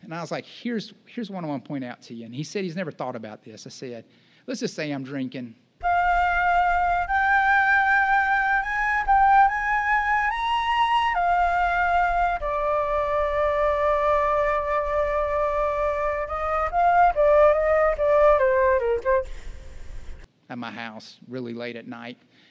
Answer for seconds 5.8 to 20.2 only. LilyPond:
\new Staff \with { instrumentName = "flute" } { \time 4/4 \tempo 4 = 143 f''2. g''4~ | g''2~ g''8. gis''4 g''16~ | g''8. gis''2 ais''4~ ais''16~ | ais''8. f''2. d''16~ |
d''1~ | d''1~ | d''4 dis''4 f''4 d''4 | dis''4 d''4 c''4 ais'8 c''8 | }